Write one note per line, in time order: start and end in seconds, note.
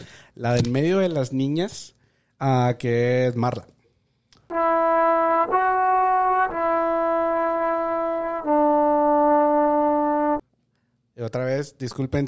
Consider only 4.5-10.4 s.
4.50 5.48 E4
5.51 6.49 F#4
6.50 8.43 E4
8.43 10.40 D4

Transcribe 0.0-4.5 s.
la del medio de las niñas, uh, que es Marla